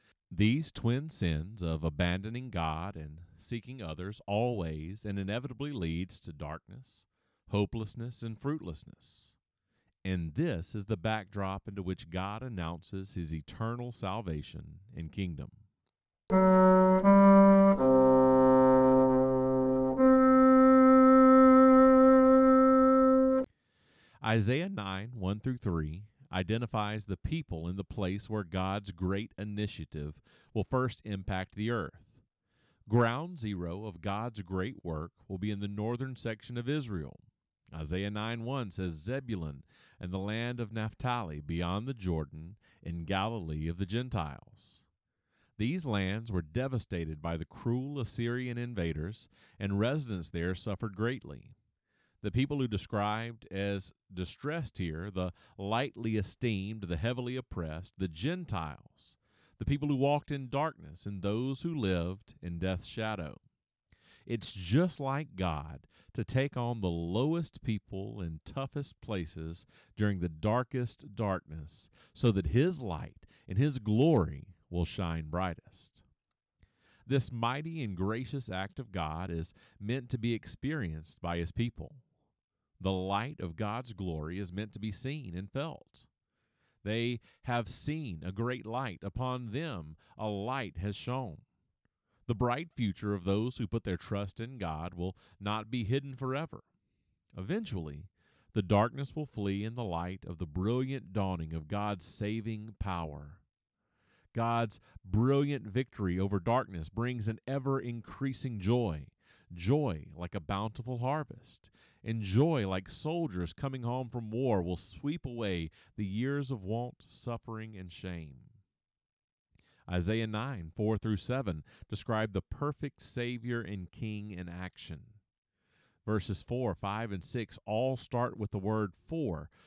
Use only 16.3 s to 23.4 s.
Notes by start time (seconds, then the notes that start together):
16.30 F#3
17.02 G3
17.76 C3
19.96 C4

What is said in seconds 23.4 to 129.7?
Isaiah 9 1 through 3 identifies the people in the place where God's great initiative will first impact the earth. Ground zero of God's great work will be in the northern section of Israel, Isaiah 9 1 says, Zebulun and the land of Naphtali beyond the Jordan in Galilee of the Gentiles. These lands were devastated by the cruel Assyrian invaders, and residents there suffered greatly. The people who described as distressed here, the lightly esteemed, the heavily oppressed, the Gentiles, the people who walked in darkness, and those who lived in death's shadow. It's just like God to take on the lowest people in toughest places during the darkest darkness so that His light and His glory will shine brightest. This mighty and gracious act of God is meant to be experienced by His people. The light of God's glory is meant to be seen and felt. They have seen a great light. Upon them a light has shone. The bright future of those who put their trust in God will not be hidden forever. Eventually, the darkness will flee in the light of the brilliant dawning of God's saving power. God's brilliant victory over darkness brings an ever increasing joy, joy like a bountiful harvest, and joy like soldiers coming home from war will sweep away the years of want, suffering, and shame. Isaiah 9, 4 through 7 describe the perfect Savior and King in action. Verses 4, 5, and 6 all start with the word for